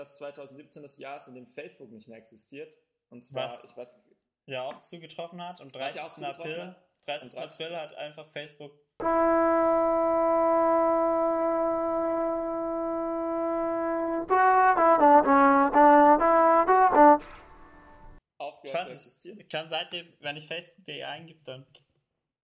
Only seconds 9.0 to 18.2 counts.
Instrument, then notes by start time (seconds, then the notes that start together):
trombone
9.00 E4
14.29 F#4
14.76 E4
14.99 D4
15.24 C#4
15.74 D4
16.19 E4
16.67 F#4
16.94 D4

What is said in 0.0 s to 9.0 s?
dass 2017 das Jahr ist, in dem Facebook nicht mehr existiert. Und zwar, Was? ich weiß nicht, Ja, auch zugetroffen hat. Am Was ja auch 30. zugetroffen April, hat. 30. Am 30. April hat einfach Facebook.